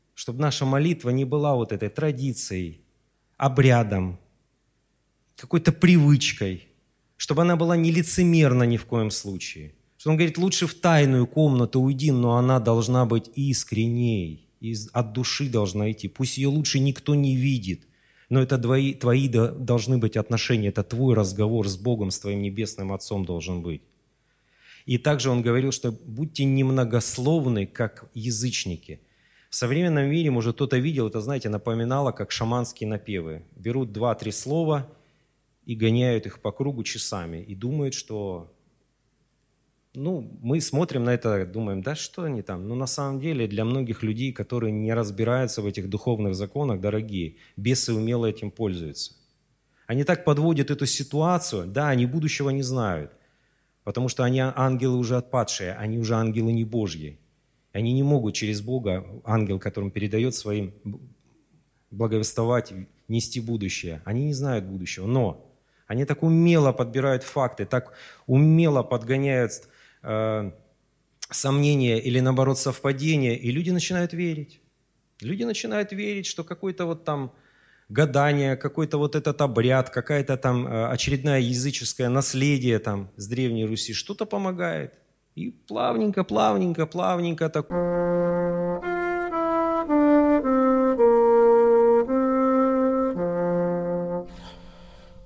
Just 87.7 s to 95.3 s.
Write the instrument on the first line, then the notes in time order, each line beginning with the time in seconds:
bassoon
87.70 F3
88.81 F4
89.30 E4
89.87 D4
90.42 C4
90.96 A#3
92.05 C4
93.14 F3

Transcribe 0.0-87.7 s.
чтобы наша молитва не была вот этой традицией, обрядом, какой-то привычкой, чтобы она была не лицемерна ни в коем случае– что он говорит, лучше в тайную комнату уйди, но она должна быть искренней, из, от души должна идти. Пусть ее лучше никто не видит, но это твои, твои должны быть отношения, это твой разговор с Богом, с твоим небесным Отцом должен быть. И также он говорил, что будьте немногословны, как язычники. В современном мире, может, кто-то видел, это, знаете, напоминало, как шаманские напевы. Берут два-три слова и гоняют их по кругу часами, и думают, что ну, мы смотрим на это, думаем, да что они там? Но на самом деле для многих людей, которые не разбираются в этих духовных законах, дорогие, бесы умело этим пользуются. Они так подводят эту ситуацию, да, они будущего не знают, потому что они ангелы уже отпадшие, они уже ангелы не Божьи. Они не могут через Бога, ангел, которым передает своим благовествовать, нести будущее. Они не знают будущего, но они так умело подбирают факты, так умело подгоняют э, сомнения или наоборот совпадения, и люди начинают верить. Люди начинают верить, что какой-то вот там гадание, какой-то вот этот обряд, какая-то там э, очередное языческое наследие там с Древней Руси что-то помогает. И плавненько, плавненько, плавненько так